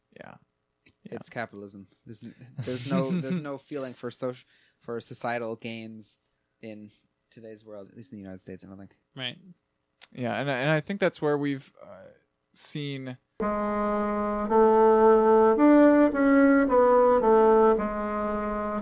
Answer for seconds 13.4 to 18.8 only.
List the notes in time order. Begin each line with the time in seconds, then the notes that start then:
13.40 G#3
14.48 A3
15.56 D4
16.12 C#4
16.68 B3
17.20 A3
17.78 G#3